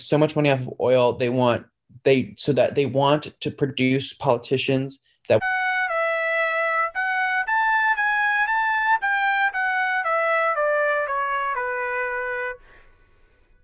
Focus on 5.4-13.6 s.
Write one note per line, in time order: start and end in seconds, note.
5.40 5.88 F#5
5.88 6.92 E5
6.94 7.46 F#5
7.46 7.96 A5
7.96 8.47 G#5
8.47 8.99 A5
9.01 9.52 G5
9.53 10.04 F#5
10.04 10.55 E5
10.55 11.07 D5
11.07 11.55 C#5
11.55 12.58 B4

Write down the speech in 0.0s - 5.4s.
so much money off of oil. They want they so that they want to produce politicians that